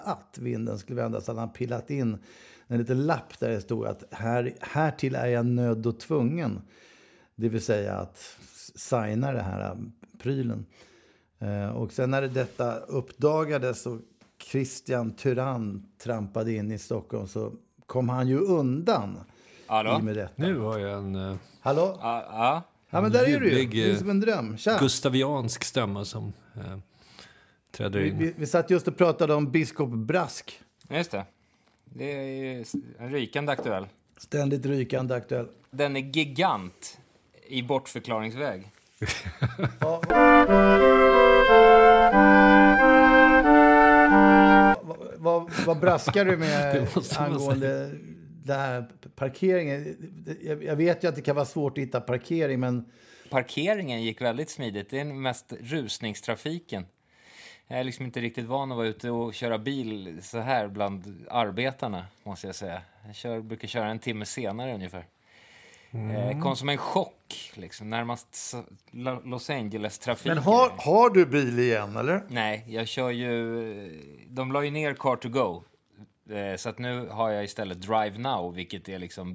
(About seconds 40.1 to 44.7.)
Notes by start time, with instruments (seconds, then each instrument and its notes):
40.10 bassoon B3, clarinet D4, oboe D5, flute F5
40.45 bassoon G3, clarinet G4, oboe B4, flute E5
40.78 bassoon C4, oboe C5
41.11 bassoon B3
41.46 bassoon A3, clarinet A4, flute F5
42.10 bassoon G3, clarinet D4, oboe B4, flute G5
42.77 bassoon C4, clarinet D#4, oboe C5
43.41 bassoon D4, clarinet D4, oboe A4, flute F#5
44.09 bassoon G3, oboe A#4, flute G5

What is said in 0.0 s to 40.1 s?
att vinden skulle vända, så hade han pillat in en liten lapp där det stod att här, härtill är jag nödd och tvungen. Det vill säga att signa det här prylen. Eh, och sen när detta uppdagades och Christian Tyrann trampade in i Stockholm så kom han ju undan Hallå? i med detta. Nu har jag en eh, Hallå? Ja, ja. Ja, men där är du ju. Det är eh, som en dröm. Tja! gustaviansk stämma som eh, träder Vi, in. vi, vi satt just och pratade om biskop Brask. just det. Det är en rykande aktuell. Ständigt rykande aktuell. Den är gigant i bortförklaringsväg. Ja,